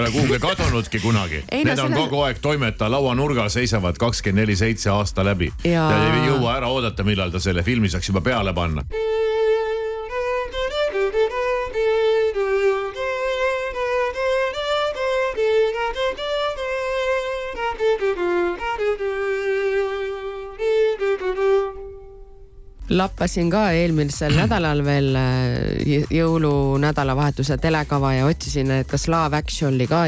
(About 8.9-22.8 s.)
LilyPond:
\new Staff \with { instrumentName = "violin" } { \time 4/4 \tempo 4 = 149 a'2. b'4 | c''8 d''8 g'8 a'8 b'4 a'4~ | a'8 g'4. c''2 | b'4 c''4 d''4 c''4 |
a'4 ais'8 c''8 d''4 c''4~ | c''4. ais'8 a'8 g'8 f'4 | ais'8 gis'8 g'2.~ | g'4 a'4 g'8 fis'8 g'4 | }